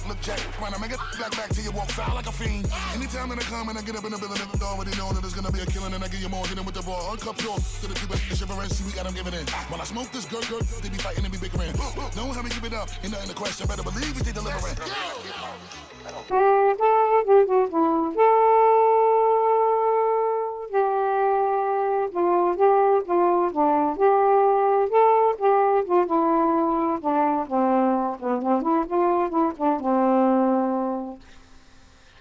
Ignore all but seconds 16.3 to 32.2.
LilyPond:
\new Staff \with { instrumentName = "saxophone" } { \time 4/4 \tempo 4 = 129 g'4 a'4 g'8 fis'8 e'4 | a'1~ | a'4. g'2~ g'8~ | g'8 f'4 g'4 f'4 d'8~ |
d'8 g'2 a'4 g'8~ | g'8 f'8 e'2 d'4 | c'4. b8 c'8 e'8 f'4 | e'8 d'8 c'2. | }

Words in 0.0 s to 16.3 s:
look jack, when I make it back back till you walk foul like a fiend. Anytime that I come and I get up in the building, I already know that there's gonna be a killing and I give you more, hit them with the raw, uncut pure. To the people, the shivering, see we got them giving in. While I smoke this girl, girl, they be fighting and be bickering. Know how me give it up, ain't nothing to question, better believe we they delivering. I don't